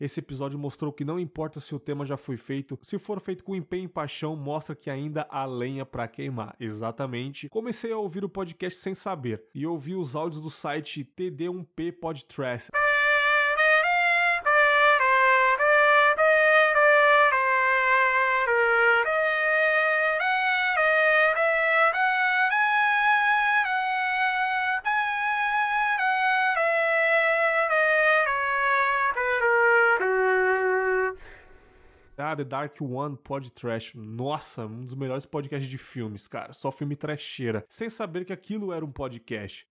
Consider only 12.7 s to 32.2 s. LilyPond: \new Staff \with { instrumentName = "trumpet" } { \time 4/4 \tempo 4 = 104 d''4. dis''8 f''4 d''4 | c''4 d''4 dis''4 d''4 | c''2 ais'4 dis''4~ | dis''4 fis''4 dis''4 e''4 |
fis''4 gis''2 fis''4~ | fis''4 gis''2 fis''4 | e''2 dis''4 cis''4~ | cis''8 b'8 ais'4 fis'2 | }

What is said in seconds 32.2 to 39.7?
Ah, The Dark One Podtrash. Nossa, um dos melhores podcasts de filmes, cara. Só filme trecheira. Sem saber que aquilo era um podcast.